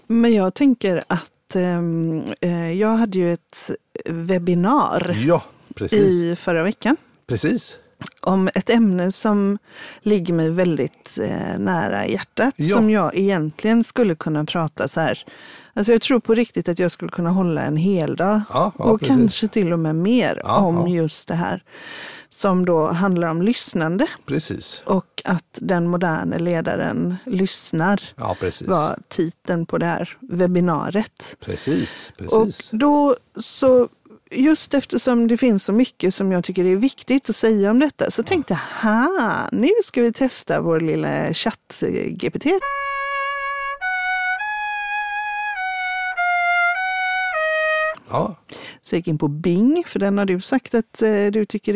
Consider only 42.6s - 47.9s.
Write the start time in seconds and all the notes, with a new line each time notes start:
42.60 C#5
43.80 F#5
44.38 G#5
45.55 F#5
46.16 F5
46.74 F#5
47.33 D#5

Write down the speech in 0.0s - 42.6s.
Men jag tänker att ehm, eh, jag hade ju ett webbinar Ja, i förra veckan Precis. Om ett ämne som ligger mig väldigt eh, nära hjärtat. Ja. Som jag egentligen skulle kunna prata så här. Alltså jag tror på riktigt att jag skulle kunna hålla en hel dag Ja, ja, och precis. kanske till och med mer om just det här. Som då handlar om lyssnande Precis. och att den moderne ledaren lyssnar. Ja, precis. var titeln på det här webbinariet. Precis. Och Precis. då så, just eftersom det finns så mycket som jag tycker är viktigt att säga om detta, så tänkte jag, ha, nu ska vi testa vår lilla chatt-GPT.